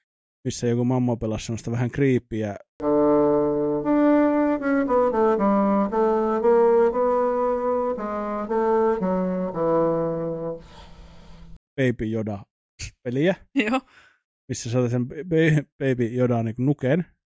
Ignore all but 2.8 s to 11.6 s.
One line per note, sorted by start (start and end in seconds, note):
2.80 3.83 D3
3.83 4.59 D4
4.59 4.85 C#4
4.87 5.11 B3
5.11 5.37 A3
5.37 5.89 G3
5.90 6.41 A3
6.41 6.91 A#3
6.91 7.95 B3
7.96 8.48 G#3
8.48 8.99 A3
8.99 9.51 F#3
9.53 10.56 E3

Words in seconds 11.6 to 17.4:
Baby Yoda-peliä, joo. missä sä sen Ba- Baby Yoda niin nuken,